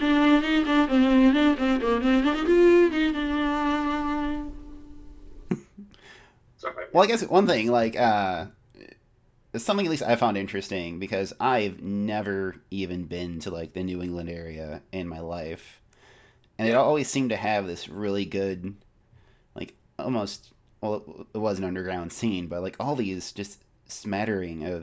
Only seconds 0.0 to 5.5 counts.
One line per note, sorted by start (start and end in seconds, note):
0.00 0.42 D4
0.42 0.64 D#4
0.65 0.88 D4
0.88 1.33 C4
1.33 1.55 D4
1.57 1.80 C4
1.81 2.01 A#3
2.01 2.24 C4
2.24 2.34 D4
2.34 2.45 D#4
2.46 2.91 F4
2.91 3.13 D#4
3.13 4.48 D4